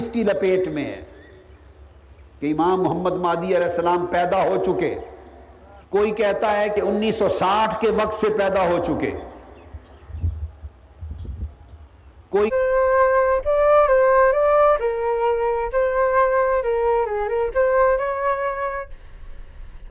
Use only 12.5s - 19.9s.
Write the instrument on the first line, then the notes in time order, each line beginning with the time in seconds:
flute
12.50 C5
13.44 D5
13.88 C5
14.32 D5
14.79 A#4
15.72 C5
16.63 A#4
17.06 G#4
17.28 A#4
17.54 C5
17.98 C#5